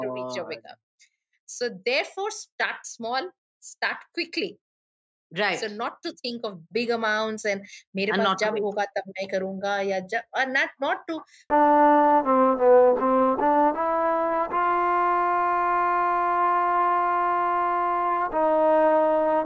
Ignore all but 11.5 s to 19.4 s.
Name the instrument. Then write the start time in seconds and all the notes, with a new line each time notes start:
trombone
11.50 D4
12.24 C4
12.57 B3
12.99 C4
13.39 D4
13.74 E4
14.51 F4
18.32 D#4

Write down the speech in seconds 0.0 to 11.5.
to reach your income. So, therefore, start small, start quickly. Right. So not to think of big amounts and मेरे पास जब होगा तब मैं करूँगा या जब or not not to